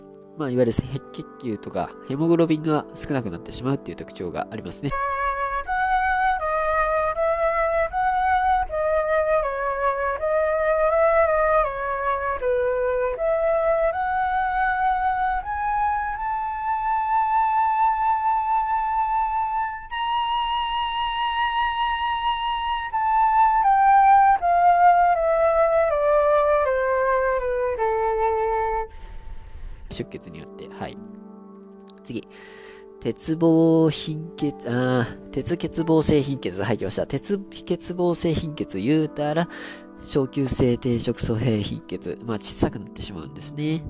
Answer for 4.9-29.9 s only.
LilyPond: \new Staff \with { instrumentName = "flute" } { \time 4/4 \tempo 4 = 80 cis''4 fis''4 dis''4 e''4 | fis''4 dis''4 cis''4 dis''4 | e''8 dis''8 cis''4 b'4 e''4 | fis''2 gis''4 a''4~ |
a''1 | ais''1 | a''4 g''4 f''4 e''4 | d''4 c''4 b'8 a'4. | }